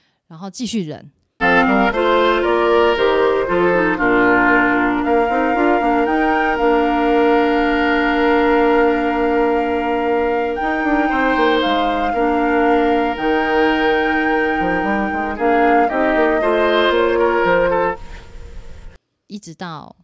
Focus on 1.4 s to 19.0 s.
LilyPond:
<<
  \new Staff \with { instrumentName = "flute" } { \time 4/4 \tempo 4 = 116 f''4 c''4 d''4 c''4~ | c''4 ais'2 f''4~ | f''4 g''4 f''2~ | f''1~ |
f''4.~ f''16 g''2 f''16~ | f''2~ f''8. g''4~ g''16~ | g''2. f''4 | dis''2 cis''4 c''4 | }
  \new Staff \with { instrumentName = "oboe" } { \time 4/4 a'8 ais'8 c''4 ais'2 | a'4 f'2 ais'4~ | ais'1~ | ais'1~ |
ais'2~ ais'8. c''4~ c''16~ | c''8. ais'2.~ ais'16~ | ais'2. gis'4 | g'4 c''4. ais'4 a'8 | }
  \new Staff \with { instrumentName = "clarinet" } { \time 4/4 c'4 f'2 g'4 | f'8 dis'8 d'2~ d'8 dis'8 | f'8 d'8 dis'4 d'2~ | d'1~ |
d'4.~ d'16 dis'2~ dis'16~ | dis'8. d'2 dis'4~ dis'16~ | dis'2. d'4 | dis'4 f'2. | }
  \new Staff \with { instrumentName = "bassoon" } { \time 4/4 f8 g8 a4 ais4 dis4 | f4 ais,2 ais8 c'8 | d'8 ais8 dis'4 ais2~ | ais1~ |
ais4.~ ais16 dis'8 d'8 c'8 ais8 gis16~ | gis8. ais2 dis4~ dis16~ | dis4. f8 g8 gis8 ais4 | c'8 ais8 a4 ais4 f4 | }
>>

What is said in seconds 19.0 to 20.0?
一直到